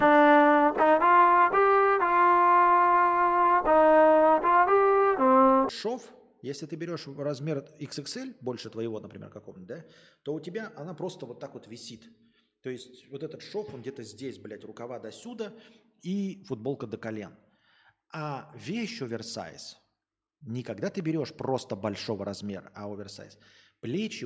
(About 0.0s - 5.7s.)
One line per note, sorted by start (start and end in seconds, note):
0.00 0.73 D4
0.79 1.01 D#4
1.01 1.51 F4
1.52 2.00 G4
2.00 3.64 F4
3.66 4.41 D#4
4.42 4.67 F4
4.67 5.17 G4
5.17 5.67 C4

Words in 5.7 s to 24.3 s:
шов, если ты берешь размер XXL, больше твоего, например, какого-нибудь, да, то у тебя она просто вот так вот висит. То есть вот этот шов, он где-то здесь, блядь, рукава до сюда и футболка до колен. А вещь оверсайз, не когда ты берешь просто большого размера, а оверсайз. Плечи